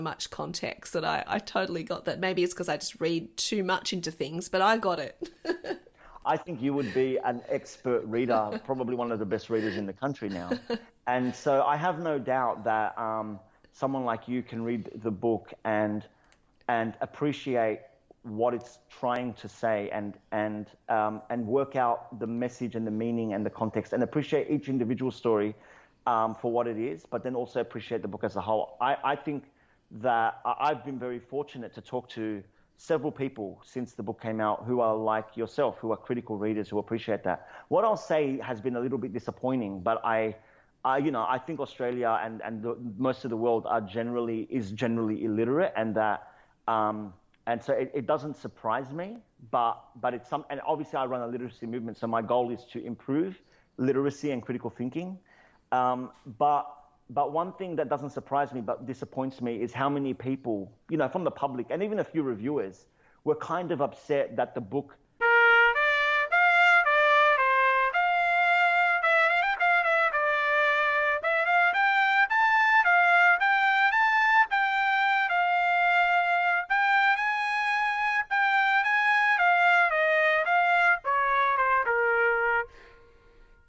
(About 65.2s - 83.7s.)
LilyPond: \new Staff \with { instrumentName = "trumpet" } { \time 4/4 \tempo 4 = 110 ais'4 d''4 f''4 d''4 | c''4 f''2 e''8 f''16 g''16 | f''8 e''8 d''2 e''8 f''8 | g''4 a''4 f''4 g''4 |
a''4 g''4. f''4.~ | f''4 g''4 gis''2 | g''4 gis''4 f''4 dis''4 | f''4 cis''4 c''8 ais'4. | }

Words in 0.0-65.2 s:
much context that I I totally got that. Maybe it's because I just read too much into things, but I got it. I think you would be an expert reader, probably one of the best readers in the country now, and so I have no doubt that um, someone like you can read the book and and appreciate what it's trying to say and and um, and work out the message and the meaning and the context and appreciate each individual story um, for what it is, but then also appreciate the book as a whole. I, I think that I've been very fortunate to talk to several people since the book came out who are like yourself, who are critical readers who appreciate that. What I'll say has been a little bit disappointing, but I. I, you know, I think Australia and, and the, most of the world are generally is generally illiterate, and that um, and so it, it, doesn't surprise me, but but it's some and obviously I run a literacy movement, so my goal is to improve literacy and critical thinking. Um, but but one thing that doesn't surprise me but disappoints me is how many people, you know, from the public and even a few reviewers were kind of upset that the book